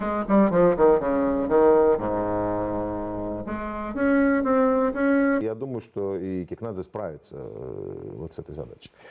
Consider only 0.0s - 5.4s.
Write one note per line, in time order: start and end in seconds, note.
0.00 0.24 G#3
0.28 0.50 G3
0.50 0.75 F3
0.76 0.99 D#3
0.99 1.48 C#3
1.48 1.97 D#3
1.97 3.45 G#2
3.46 3.94 G#3
3.94 4.43 C#4
4.43 4.92 C4
4.93 5.41 C#4